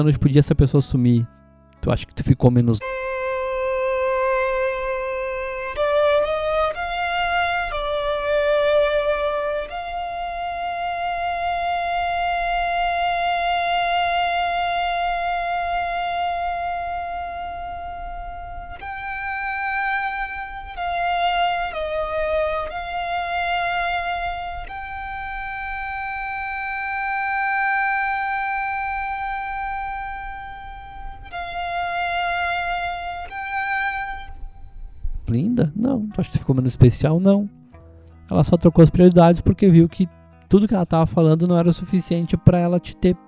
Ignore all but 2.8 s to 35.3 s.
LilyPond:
\new Staff \with { instrumentName = "violin" } { \time 4/4 \tempo 4 = 61 c''2. d''8 dis''8 | f''4 d''2 f''4~ | f''1~ | f''1~ |
f''16 g''2 f''4 dis''8.~ | dis''16 f''2 g''4.~ g''16~ | g''1~ | g''4 f''2 g''4 | }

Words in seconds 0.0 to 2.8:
noite pro dia essa pessoa sumir, tu acha que tu ficou menos